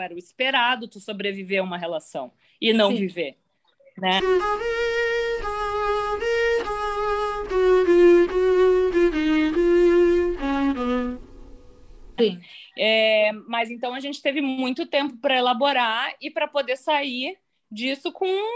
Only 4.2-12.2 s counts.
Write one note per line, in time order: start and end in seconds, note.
4.20 4.39 F#4
4.39 4.59 G#4
4.59 5.41 A#4
5.42 6.21 G#4
6.21 6.62 A#4
6.64 7.47 G#4
7.50 7.85 F#4
7.85 8.26 F4
8.29 8.91 F#4
8.93 9.11 F4
9.11 9.53 D#4
9.53 10.35 F4
10.39 10.75 C#4
10.75 11.16 B3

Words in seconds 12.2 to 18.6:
Sim. É, mas então a gente teve muito tempo para elaborar e para poder sair disso com